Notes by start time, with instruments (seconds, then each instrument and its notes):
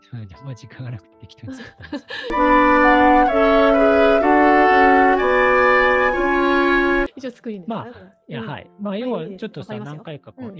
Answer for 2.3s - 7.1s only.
2.30 bassoon B3, clarinet D4, oboe D5, flute B5
2.81 flute F#5
3.26 bassoon C#4, clarinet A4, oboe C#5, flute E5
3.73 clarinet G#4, oboe B4
4.20 bassoon D4, clarinet F#4, oboe A4, flute F#5
4.69 bassoon C#4
5.15 bassoon B3, oboe D5, flute G#5
6.12 bassoon C#4, clarinet F4, oboe C#5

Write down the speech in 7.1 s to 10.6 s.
一応スクリーンですまこれいや、うん。はい。まあ、要は、ちょっとさ、何回かこううん。